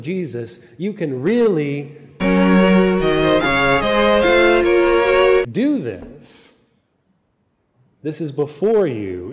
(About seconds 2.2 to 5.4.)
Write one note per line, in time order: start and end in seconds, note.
2.20 3.00 F#3
2.20 2.58 C#4
2.20 3.20 A#4
2.20 3.00 C#5
2.59 3.40 F#4
3.00 3.41 D#3
3.00 3.40 D#5
3.22 3.42 C5
3.40 3.81 C#3
3.40 4.21 G#4
3.40 3.83 C#5
3.40 3.80 F5
3.80 4.22 G#3
3.80 4.63 C5
3.80 4.21 D#5
4.21 4.63 A3
4.21 5.03 F4
4.21 4.61 F5
4.63 5.44 A#3
4.63 5.44 A#4
4.63 5.45 C#5
5.03 5.43 F#4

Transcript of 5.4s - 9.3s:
do this. This is before you,